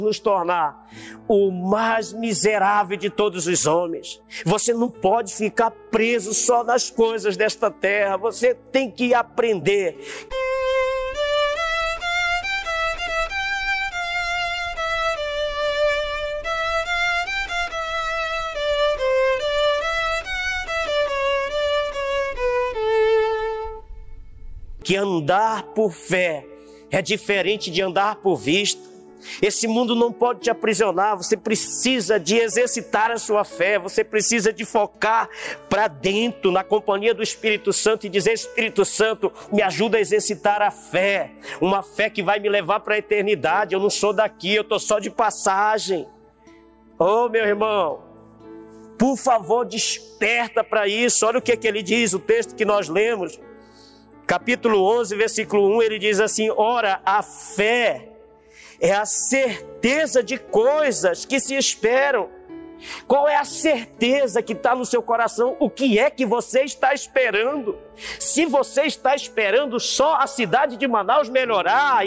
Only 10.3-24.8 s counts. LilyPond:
\new Staff \with { instrumentName = "violin" } { \time 4/4 \tempo 4 = 142 c''2 d''4 e''4 | f''4 g''8 e''8. f''16 e''8 g''4~ | g''8 f''2 e''4 d''8~ | d''2~ d''8 e''4 f''8~ |
f''8 g''8 f''8 e''2 d''8~ | d''8 c''4 d''4 e''4 fis''8~ | fis''8 e''8 d''8 cis''4 d''4 cis''8~ | cis''8 b'4 a'2~ a'8 | }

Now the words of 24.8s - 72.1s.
que andar por fé é diferente de andar por vista. Esse mundo não pode te aprisionar, você precisa de exercitar a sua fé, você precisa de focar para dentro, na companhia do Espírito Santo e dizer: Espírito Santo, me ajuda a exercitar a fé, uma fé que vai me levar para a eternidade. Eu não sou daqui, eu estou só de passagem. Oh, meu irmão, por favor, desperta para isso. Olha o que, que ele diz, o texto que nós lemos capítulo 11, versículo 1, ele diz assim: Ora, a fé é a certeza de coisas que se esperam qual é a certeza que está no seu coração? O que é que você está esperando? Se você está esperando só a cidade de Manaus melhorar